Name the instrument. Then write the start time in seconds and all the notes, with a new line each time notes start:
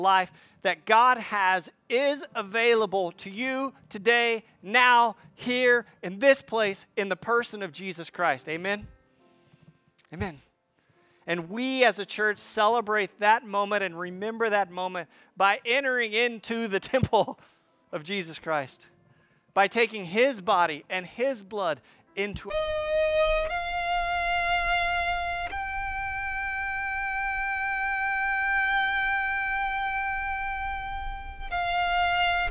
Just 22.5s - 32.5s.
violin
22.50 D#5
23.49 F5
25.50 G5
31.50 F5